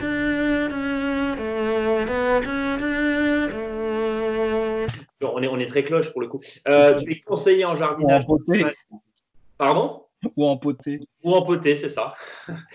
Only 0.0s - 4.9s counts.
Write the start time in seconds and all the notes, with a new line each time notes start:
0.00 D4
0.70 C#4
1.37 A3
2.07 B3
2.45 C#4
2.79 D4
3.51 A3